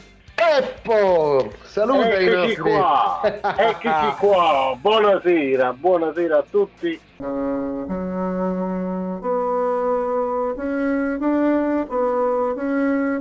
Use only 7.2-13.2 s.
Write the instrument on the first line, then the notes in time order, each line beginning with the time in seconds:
bassoon
7.20 C#3
7.88 F#3
9.21 B3
10.56 C#4
11.19 D4
11.89 B3
12.55 C#4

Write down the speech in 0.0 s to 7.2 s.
Peppo, saluta Eccoci i nostri... qua, eccoci qua, buonasera, buonasera a tutti